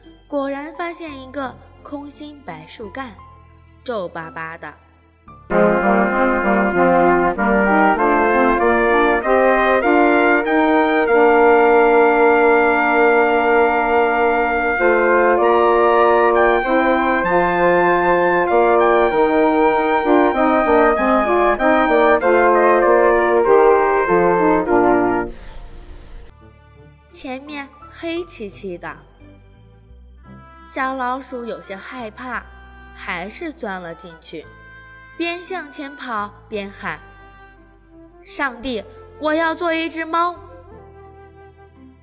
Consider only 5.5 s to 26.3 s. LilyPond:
<<
  \new Staff \with { instrumentName = "trumpet" } { \time 4/4 \tempo 4 = 97 f'2. ais'4 | c''4 d''4 dis''4 f''4 | g''4 f''2.~ | f''1 |
ais''4. g''4. a''4~ | a''4 f''8 g''2~ g''8~ | g''4 gis''4 g''4 f''8 dis''8 | d''4 c''2 ais'4 | }
  \new Staff \with { instrumentName = "flute" } { \time 4/4 c'2 f'4 d'8 g'8 | f'2 c''4 ais'4~ | ais'1~ | ais'2. c''4 |
d''2 c''2~ | c''4 d''4 ais'2 | dis''4. d''8 dis''8 d''8 c''4~ | c''8 ais'4. a'4 f'4 | }
  \new Staff \with { instrumentName = "saxophone" } { \time 4/4 gis8 ais8 c'8 ais8 c'4 ais8 dis'8 | d'8 c'8 ais8 d'8 g'4 f'4 | dis'4 d'2.~ | d'2. f'4~ |
f'2 e'4 f'4~ | f'2 dis'4. f'8 | dis'8 d'8 c'8 f'8 dis'4 f'4~ | f'4 g'4 f'8 dis'8 d'4 | }
  \new Staff \with { instrumentName = "bassoon" } { \time 4/4 f8 g8 gis8 g8 f4 g4 | a4 ais4 c'4 d'4 | dis'4 ais2.~ | ais2. a4 |
ais2 c'4 f4~ | f4 ais4 dis4 dis'8 d'8 | c'8 ais8 gis4 c'8 ais8 a4 | ais4 dis4 f4 ais,4 | }
>>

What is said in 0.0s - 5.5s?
果然发现一个空心白树干，皱巴巴的，